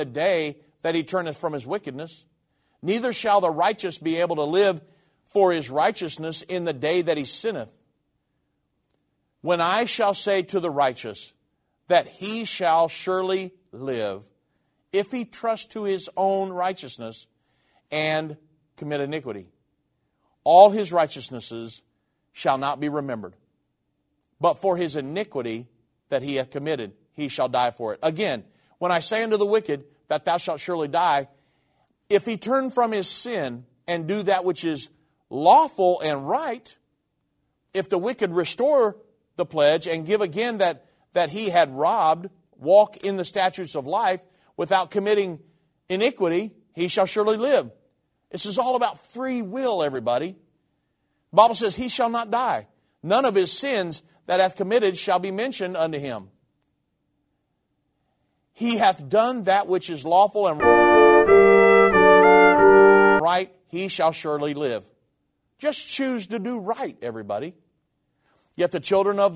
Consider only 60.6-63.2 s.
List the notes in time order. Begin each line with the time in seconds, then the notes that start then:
60.60 A#3 D4 F4 D5
60.93 A3
61.25 G3 G4 A#4 E5
61.90 F#3 D4 A4 D5
62.22 F5
62.56 G3 G4 A#4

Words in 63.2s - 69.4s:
right, he shall surely live. Just choose to do right, everybody. Yet the children of,